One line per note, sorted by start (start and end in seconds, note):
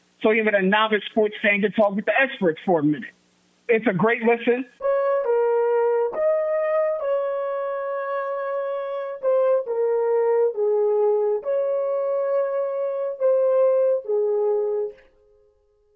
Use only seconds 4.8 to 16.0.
4.80 5.24 C#5
5.25 6.13 A#4
6.13 7.00 D#5
7.00 9.20 C#5
9.21 9.65 C5
9.66 10.54 A#4
10.54 11.42 G#4
11.42 13.19 C#5
13.19 14.04 C5
14.04 14.93 G#4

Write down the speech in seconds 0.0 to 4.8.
so even a novice sports fan can talk with the experts for a minute. It's a great listen.